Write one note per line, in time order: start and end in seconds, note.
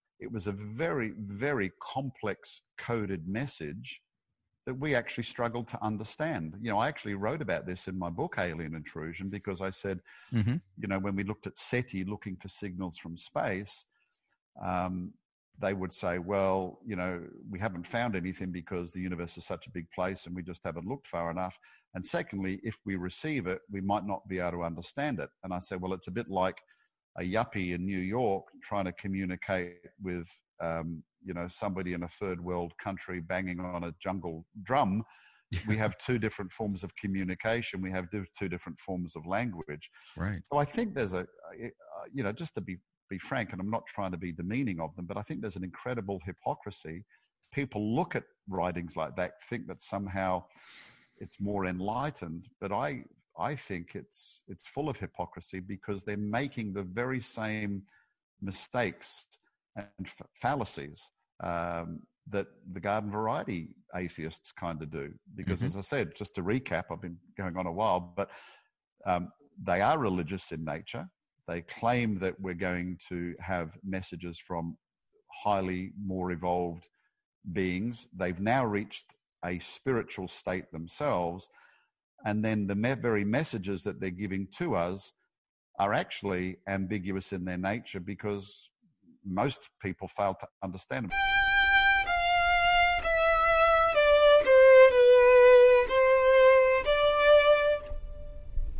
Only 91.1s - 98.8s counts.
91.10 92.05 G5
92.06 93.01 F5
93.03 93.94 E5
93.94 94.42 D5
94.45 94.91 C5
94.91 95.86 B4
95.88 96.84 C5
96.85 97.80 D5